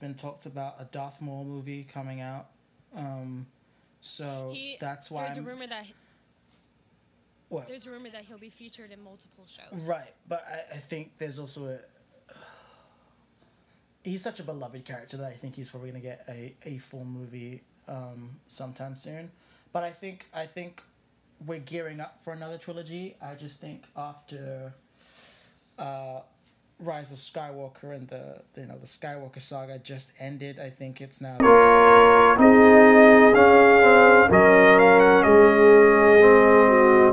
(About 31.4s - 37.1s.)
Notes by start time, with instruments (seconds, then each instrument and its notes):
31.40 tuba A#3, trombone F4, horn A#4, trumpet C#5
32.36 tuba C4, trombone D#4, horn G#4, trumpet D#5
33.33 tuba C#4, trombone C#4, trumpet F5
33.81 trombone C4
34.28 tuba F#3, trombone C#4, horn A#4, trumpet D#5
34.79 trumpet F5
34.99 trumpet F#5
35.23 tuba G#3, horn G#4, trumpet D#5
36.20 trombone C4
36.67 horn F#4